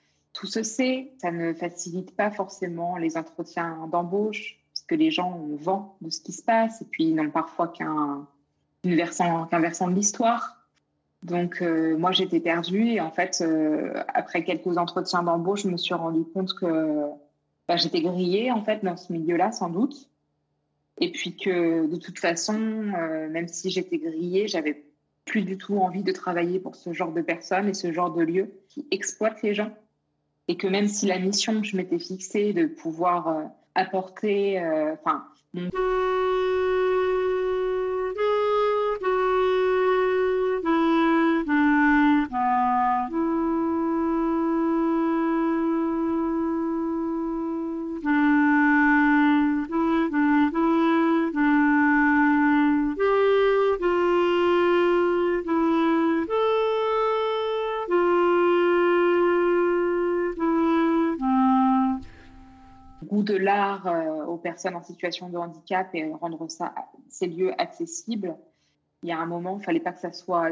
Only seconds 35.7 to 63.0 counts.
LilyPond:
\new Staff \with { instrumentName = "clarinet" } { \time 4/4 \tempo 4 = 73 fis'2. gis'4 | fis'2 e'4 d'4 | b4 e'2.~ | e'2. d'4~ |
d'4 e'8 d'8 e'4 d'4~ | d'4 g'4 f'2 | e'4 a'2 f'4~ | f'2 e'4 c'4 | }